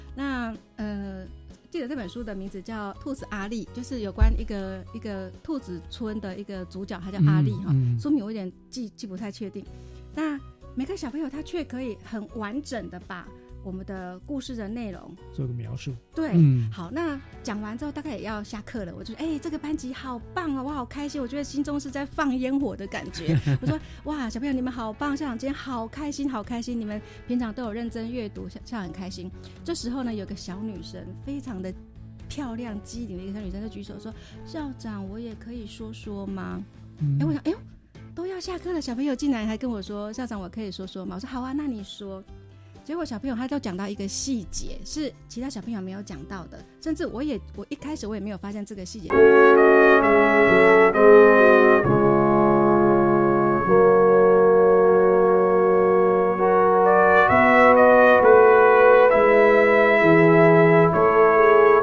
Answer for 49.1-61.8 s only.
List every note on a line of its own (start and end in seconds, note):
49.10 50.01 A3
49.10 50.92 C#4
49.10 50.01 F#4
49.10 49.55 C#5
49.56 50.01 D#5
50.01 50.47 G#3
50.01 50.47 G#4
50.01 50.93 E5
50.47 50.93 F#3
50.47 50.93 A4
50.92 51.83 G#3
50.92 51.83 C4
50.92 51.37 G#4
50.92 51.84 D#5
51.37 51.82 F#4
51.84 53.65 C#3
51.84 53.65 G#3
51.84 53.66 F4
51.84 56.84 C#5
53.65 57.29 F#3
53.65 56.37 A#3
53.65 56.37 F#4
56.37 59.10 F#4
56.37 57.28 A#4
56.85 57.29 D5
57.29 58.20 B3
57.29 60.00 B4
57.29 57.74 E5
57.76 58.21 D#5
58.21 59.12 A3
58.21 59.10 B4
59.10 60.01 G#3
59.10 61.82 E4
59.10 60.91 E5
60.00 60.92 E3
60.00 60.90 G#4
60.92 61.82 A3
60.92 61.36 A4
60.92 61.82 C#5
61.36 61.82 G#4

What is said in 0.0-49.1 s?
那呃。记得这本书的名字叫《兔子阿丽》，就是有关一个一个兔子村的一个主角，他叫阿丽哈。书名我有点记记不太确定。那每个小朋友他却可以很完整的把。我们的故事的内容做个描述，对，好，那讲完之后大概也要下课了，我就哎，这个班级好棒哦，我好开心，我觉得心中是在放烟火的感觉。我说哇，小朋友你们好棒，校长今天好开心，好开心，你们平常都有认真阅读，校校很开心。这时候呢，有个小女生非常的漂亮机灵的一个小女生就举手说：“校长，我也可以说说吗？”哎，我想，哎呦，都要下课了，小朋友竟然还跟我说：“校长，我可以说说吗？”我说：“好啊，那你说。”结果小朋友他就讲到一个细节，是其他小朋友没有讲到的，甚至我也我一开始我也没有发现这个细节。